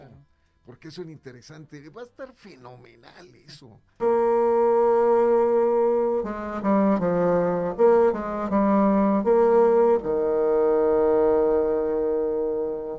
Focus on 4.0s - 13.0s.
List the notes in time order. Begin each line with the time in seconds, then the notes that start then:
4.00 A#3
6.23 G#3
6.62 G3
6.99 F3
7.77 A#3
8.12 G#3
8.49 G3
9.23 A#3
10.02 D#3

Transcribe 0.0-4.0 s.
Claro. Porque eso es interesante. Va a estar fenomenal eso.